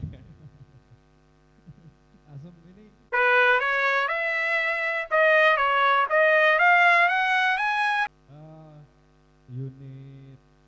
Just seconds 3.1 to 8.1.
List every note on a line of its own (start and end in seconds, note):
3.12 3.60 B4
3.60 4.08 C#5
4.08 5.07 E5
5.11 5.57 D#5
5.57 6.06 C#5
6.09 6.58 D#5
6.58 7.08 F5
7.08 7.57 F#5
7.57 8.07 G#5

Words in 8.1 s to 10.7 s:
eh, unit